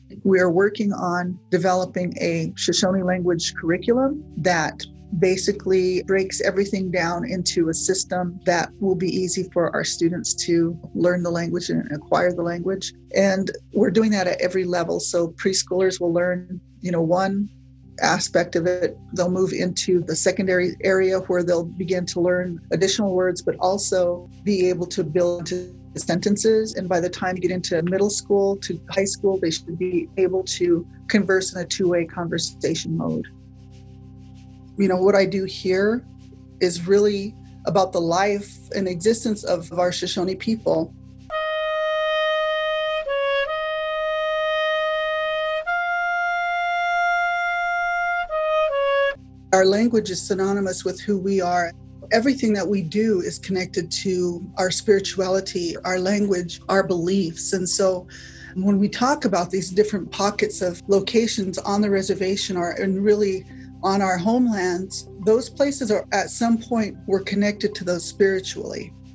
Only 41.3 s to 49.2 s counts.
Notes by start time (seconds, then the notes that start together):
41.30 D#5
43.05 C#5
43.46 D#5
45.65 F5
48.28 D#5
48.69 C#5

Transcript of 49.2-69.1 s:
Our language is synonymous with who we are. Everything that we do is connected to our spirituality, our language, our beliefs. And so when we talk about these different pockets of locations on the reservation or and really on our homelands, those places are at some point were connected to those spiritually.